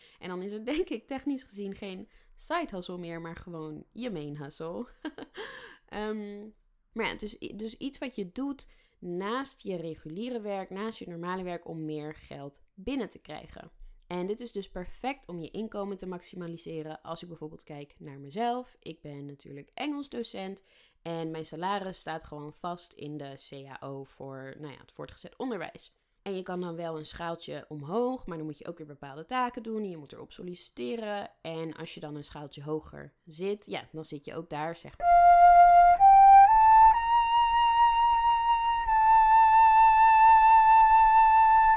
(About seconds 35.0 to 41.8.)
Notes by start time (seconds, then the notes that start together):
35.00 F5
35.98 G5
36.46 A5
36.93 A#5
38.85 A5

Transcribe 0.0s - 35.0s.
En dan is het denk ik technisch gezien geen side hustle meer, maar gewoon je main hustle. um, maar is dus iets wat je doet naast je reguliere werk, naast je normale werk om meer geld binnen te krijgen. En dit is dus perfect om je inkomen te maximaliseren. Als ik bijvoorbeeld kijk naar mezelf. Ik ben natuurlijk Engels docent en mijn salaris staat gewoon vast in de CAO voor nou ja, het voortgezet onderwijs. En je kan dan wel een schaaltje omhoog, maar dan moet je ook weer bepaalde taken doen. Je moet erop solliciteren. En als je dan een schaaltje hoger zit, ja, dan zit je ook daar zeg